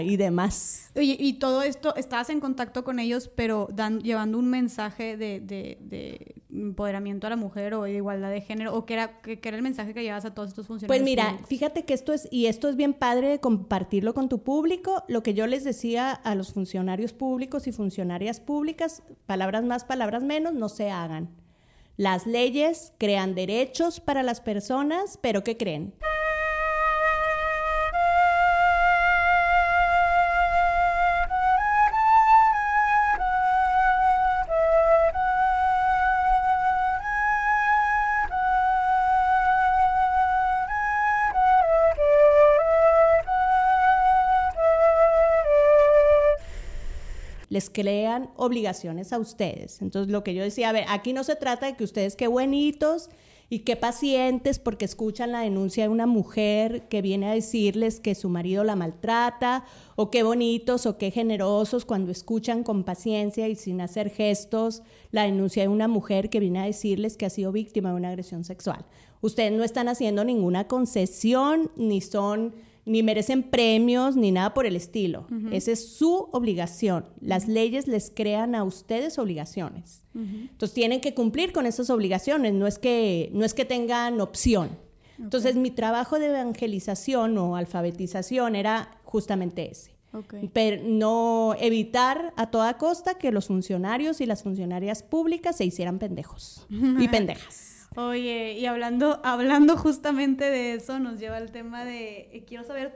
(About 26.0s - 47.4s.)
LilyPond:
\new Staff \with { instrumentName = "flute" } { \time 4/4 \tempo 4 = 94 dis''2. f''4~ | f''1~ | f''16 fis''8 gis''8 a''4 gis''4 fis''8.~ | fis''4~ fis''16 e''4 fis''4.~ fis''16~ |
fis''4~ fis''16 gis''2 fis''8.~ | fis''2. gis''4 | fis''8 e''8 d''4 e''4 fis''4~ | fis''4 e''4. d''4. | }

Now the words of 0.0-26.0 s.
y demás. Oye, y todo esto, estabas en contacto con ellos, pero dan, llevando un mensaje de, de, empoderamiento a la mujer o de igualdad de género, o qué era, que, era el mensaje que llevas a todos estos funcionarios. Pues mira, fíjate que esto es, y esto es bien padre de compartirlo con tu público, lo que yo les decía a los funcionarios públicos y funcionarias públicas, palabras más, palabras menos, no se hagan. Las leyes crean derechos para las personas, pero ¿qué creen?